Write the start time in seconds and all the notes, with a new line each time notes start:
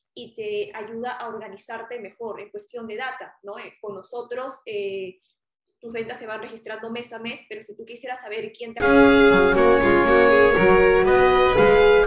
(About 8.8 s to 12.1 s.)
8.80 C#4 G#4 F5
9.31 F#3
9.55 A#3 F#4 C#5
9.81 G#3 F4
10.04 A#3 F#4
10.29 G#4
10.54 F#3 F#4 A#4
11.04 B3 B4 D#5
11.55 G#3 G#4 F5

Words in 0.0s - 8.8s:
y te ayuda a organizarte mejor en cuestión de data. ¿no? Eh, con nosotros eh, tus ventas se van registrando mes a mes, pero si tú quisieras saber quién te